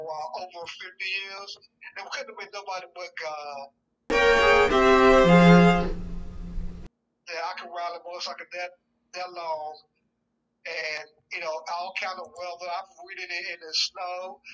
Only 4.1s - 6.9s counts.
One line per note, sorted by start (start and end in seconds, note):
4.10 4.69 A#3
4.10 4.39 A#4
4.10 4.68 C#5
4.10 4.70 G5
4.41 4.70 G#4
4.70 5.23 C4
4.70 5.28 G4
4.70 5.87 C5
4.70 5.27 E5
5.23 5.82 F3
5.23 5.86 G#4
5.23 5.85 F5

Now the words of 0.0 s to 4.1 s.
uh, over 50 years. There couldn't have been nobody but God